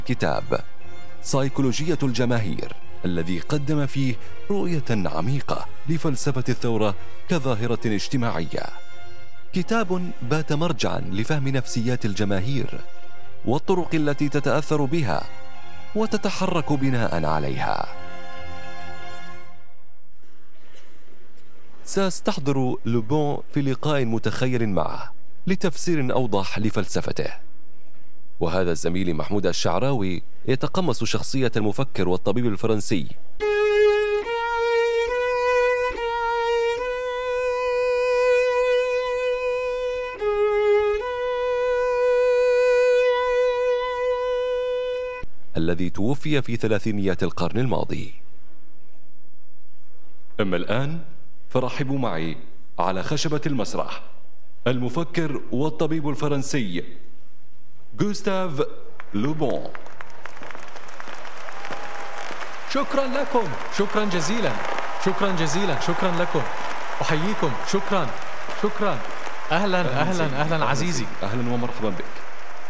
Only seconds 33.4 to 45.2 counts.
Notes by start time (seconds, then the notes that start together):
33.40 G#4
34.24 A#4
35.08 B4
35.95 A#4
36.78 B4
40.19 G#4
41.00 B4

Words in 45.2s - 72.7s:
الذي توفي في ثلاثينيات القرن الماضي. أما الآن فرحبوا معي على خشبة المسرح. المفكر والطبيب الفرنسي جوستاف لوبون. شكرا لكم. شكرا جزيلا. شكرا جزيلا. شكرا لكم. أحييكم. شكرا. شكرا. أهلا أهلا أهلا, أهلا عزيزي. أهلا ومرحبا بك.